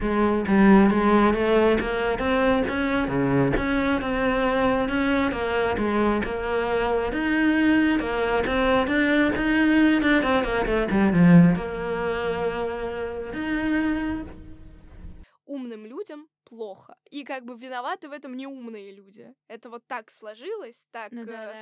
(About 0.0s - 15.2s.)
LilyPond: \new Staff \with { instrumentName = "cello" } { \time 4/4 \tempo 4 = 135 gis4 g4 gis4 a4 | ais4 c'4 cis'4 cis4 | cis'4 c'2 cis'4 | ais4 gis4 ais2 |
dis'2 ais4 c'4 | d'4 dis'4. d'8 c'8 ais8 | a8 g8 f4 ais2~ | ais2 dis'2 | }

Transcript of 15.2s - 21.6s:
умным людям плохо. И как бы виноваты в этом неумные люди. Это вот так сложилось, так Ну да, э, да.